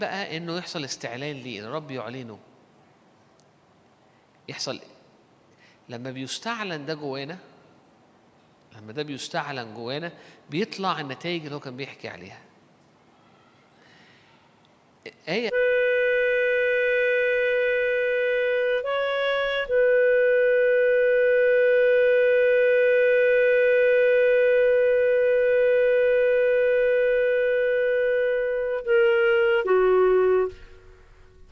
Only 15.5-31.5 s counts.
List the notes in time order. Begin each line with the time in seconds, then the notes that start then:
15.50 B4
18.83 C#5
19.67 B4
28.85 A#4
29.64 F#4